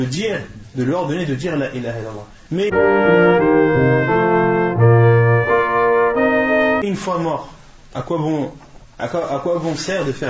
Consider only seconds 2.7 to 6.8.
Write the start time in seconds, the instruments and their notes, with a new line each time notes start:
2.70 tuba G3, trombone A#3, horn D4, trumpet A#4
3.05 tuba F3
3.36 tuba D#3, horn G4, trumpet C5
3.74 tuba C3, horn D#4
4.05 tuba F3, trombone A3, horn F4
4.75 tuba A#2, trombone A#3, trumpet D5
5.44 tuba A#3, trombone F4, horn A#4
6.14 tuba C4, trombone D#4, trumpet D#5
6.47 horn A4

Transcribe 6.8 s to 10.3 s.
une fois mort à quoi bon à quoi, à quoi bon sert de faire